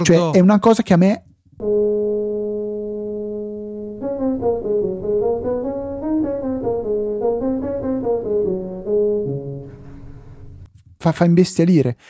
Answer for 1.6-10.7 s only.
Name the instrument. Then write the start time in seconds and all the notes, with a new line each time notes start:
tuba
1.60 G#3
4.01 C#4
4.18 C4
4.41 A#3
4.63 G#3
4.81 F#3
5.02 G#3
5.21 A#3
5.43 B3
5.62 C#4
6.01 D#4
6.23 C#4
6.42 C4
6.63 A#3
6.83 G#3
7.20 A#3
7.40 C4
7.61 C#4
7.82 C4
8.03 A#3
8.24 G#3
8.45 F#3
8.85 G#3
9.25 C#3